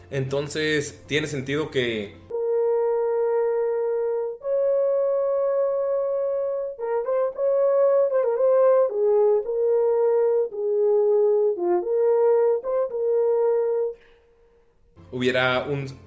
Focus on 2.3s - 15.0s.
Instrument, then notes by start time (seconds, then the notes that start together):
horn
2.30 A#4
4.40 C#5
6.78 A#4
7.05 C5
7.35 C#5
8.10 C5
8.23 A#4
8.36 C5
8.89 G#4
9.44 A#4
10.51 G#4
11.56 F4
11.82 A#4
12.63 C5
12.90 A#4